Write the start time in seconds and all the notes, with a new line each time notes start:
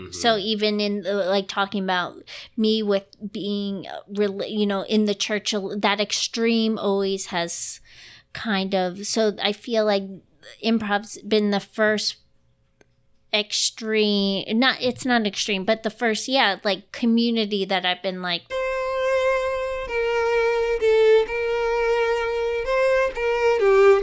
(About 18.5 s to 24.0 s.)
18.50 C5
19.87 A#4
20.80 A4
21.27 A#4
22.64 C5
23.15 A#4
23.59 G4